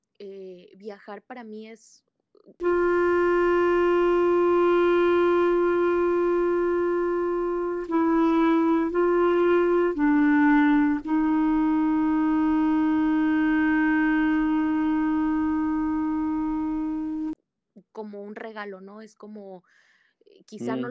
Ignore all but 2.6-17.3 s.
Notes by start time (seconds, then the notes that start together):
2.60 F4
7.88 E4
8.91 F4
9.94 D4
11.04 D#4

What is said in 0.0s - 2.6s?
eh, viajar para mí es